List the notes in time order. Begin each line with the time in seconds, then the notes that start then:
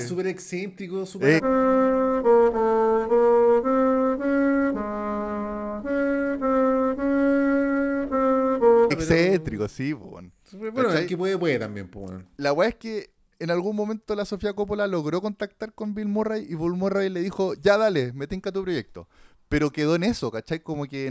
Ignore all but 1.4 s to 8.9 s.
1.40 C4
2.23 A#3
2.52 A3
3.08 A#3
3.62 C4
4.18 C#4
4.73 G#3
5.82 C#4
6.40 C4
6.96 C#4
8.10 C4
8.59 A#3